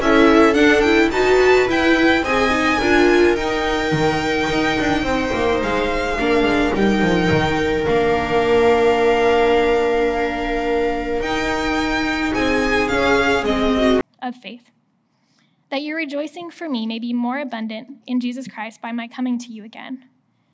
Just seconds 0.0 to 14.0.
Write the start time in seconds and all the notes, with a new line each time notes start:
0.00 C#4 E4 A4 E5
0.54 D4 F#5
0.81 E4 G5
1.11 D#4 F#4 B4 A5
1.68 E4 G5
2.22 C4 G#4 D#5 G#5
2.50 D#4
2.79 D4 F4 A#4
3.35 D#4 G5
3.91 D#3
4.50 D#4
4.79 D4
5.02 C4 C5
5.34 A#3
5.62 G#3 F5
6.19 A#3 D4 A#4
6.43 G#3
6.73 G3 D#4 G5
7.02 F3
7.30 D#3
7.85 A#3 D4 F5
11.20 D#4 G5
12.32 C4 G#4 G#5
12.87 C#4 F5
13.43 G#3 C4 D#5
13.76 F#4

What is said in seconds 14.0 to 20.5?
of faith. That your rejoicing for me may be more abundant in Jesus Christ by my coming to you again.